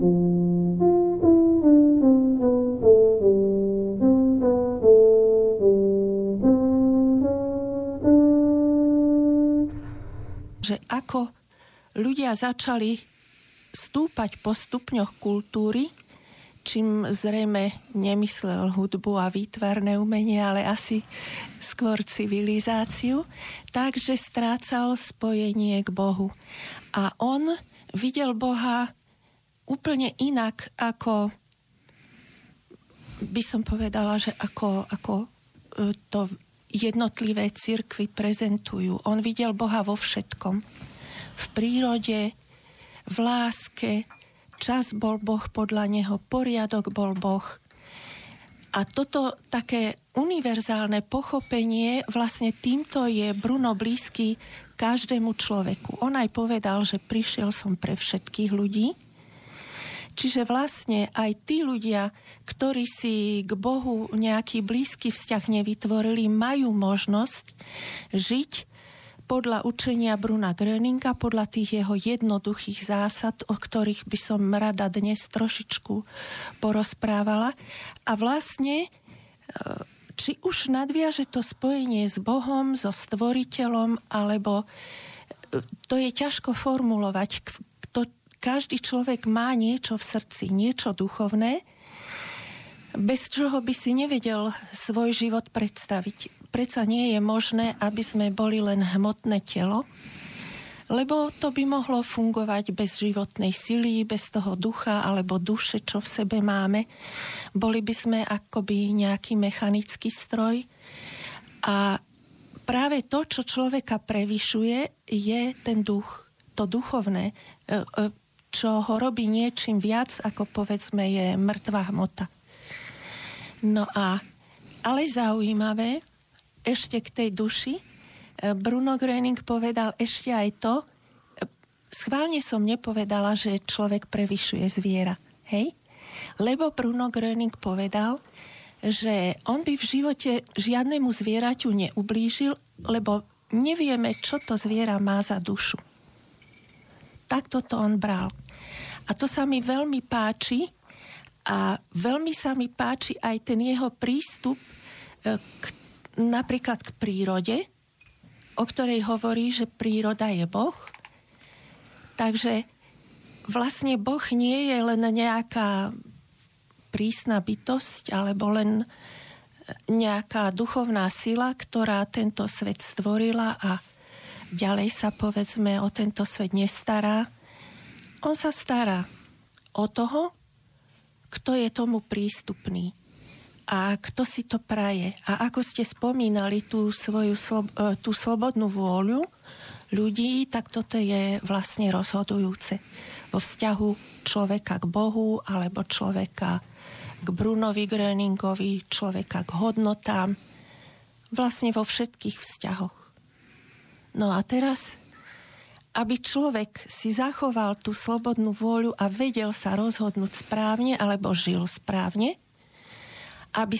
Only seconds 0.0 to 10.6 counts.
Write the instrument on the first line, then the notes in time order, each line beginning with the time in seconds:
tuba
0.00 F3
0.80 F4
1.22 E4
1.61 D4
2.00 C4
2.40 B3
2.81 A3
3.20 G3
4.00 C4
4.40 B3
4.81 A3
5.59 G3
6.42 C4
7.20 C#4
8.03 D4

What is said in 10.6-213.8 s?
že ako ľudia začali stúpať po stupňoch kultúry, čím zrejme nemyslel hudbu a výtvarné umenie, ale asi skôr civilizáciu, takže strácal spojenie k Bohu. A on videl Boha úplne inak, ako by som povedala, že ako, ako e, to jednotlivé cirkvy prezentujú. On videl Boha vo všetkom. V prírode, v láske, čas bol Boh podľa neho, poriadok bol Boh. A toto také univerzálne pochopenie, vlastne týmto je Bruno blízky každému človeku. On aj povedal, že prišiel som pre všetkých ľudí. Čiže vlastne aj tí ľudia, ktorí si k Bohu nejaký blízky vzťah nevytvorili, majú možnosť žiť podľa učenia Bruna Gröninga, podľa tých jeho jednoduchých zásad, o ktorých by som rada dnes trošičku porozprávala. A vlastne, e, či už nadviaže to spojenie s Bohom, so stvoriteľom, alebo e, to je ťažko formulovať. Každý človek má niečo v srdci, niečo duchovné, bez čoho by si nevedel svoj život predstaviť predsa nie je možné, aby sme boli len hmotné telo, lebo to by mohlo fungovať bez životnej sily, bez toho ducha alebo duše, čo v sebe máme. Boli by sme akoby nejaký mechanický stroj. A práve to, čo človeka prevyšuje, je ten duch, to duchovné, e, e, čo ho robí niečím viac, ako povedzme je mŕtva hmota. No a ale zaujímavé, ešte k tej duši, e, Bruno Gröning povedal ešte aj to, e, schválne som nepovedala, že človek prevyšuje zviera. Hej? Lebo Bruno Gröning povedal, že on by v živote žiadnemu zvieraťu neublížil, lebo nevieme, čo to zviera má za dušu. Takto to on bral. A to sa mi veľmi páči a veľmi sa mi páči aj ten jeho prístup e, k napríklad k prírode, o ktorej hovorí, že príroda je Boh. Takže vlastne Boh nie je len nejaká prísna bytosť alebo len nejaká duchovná sila, ktorá tento svet stvorila a ďalej sa povedzme o tento svet nestará. On sa stará o toho, kto je tomu prístupný a kto si to praje. A ako ste spomínali tú svoju e, tú slobodnú vôľu ľudí, tak toto je vlastne rozhodujúce vo vzťahu človeka k Bohu alebo človeka k Brunovi Gröningovi, človeka k hodnotám, vlastne vo všetkých vzťahoch. No a teraz, aby človek si zachoval tú slobodnú vôľu a vedel sa rozhodnúť správne alebo žil správne, aby